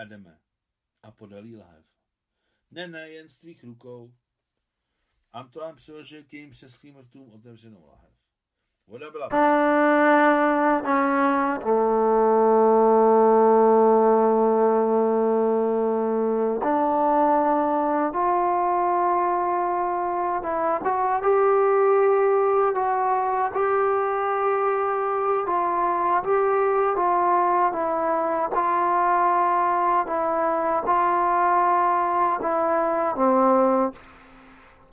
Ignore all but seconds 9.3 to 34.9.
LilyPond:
\new Staff \with { instrumentName = "trombone" } { \time 4/4 \tempo 4 = 78 d'2 cis'4 a4~ | a1~ | a4. d'2 f'8~ | f'2~ f'8 e'8 fis'8 g'8~ |
g'4. fis'4 g'4.~ | g'4 f'4 g'4 f'4 | e'4 f'2 e'4 | f'2 e'4 c'4 | }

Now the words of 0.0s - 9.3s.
jdeme. A podalí lahev. Ne, ne, jen z tvých rukou. Antoine přiložil k jejím přeschlým rtům otevřenou lahev. Voda byla